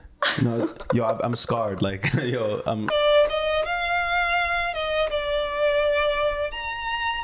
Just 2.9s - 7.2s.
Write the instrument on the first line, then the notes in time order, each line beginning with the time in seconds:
violin
2.90 D5
3.29 D#5
3.65 F5
4.73 D#5
5.10 D5
6.51 A#5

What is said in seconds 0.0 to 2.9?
you know, yo, I, I'm scarred. Like, yo, I'm.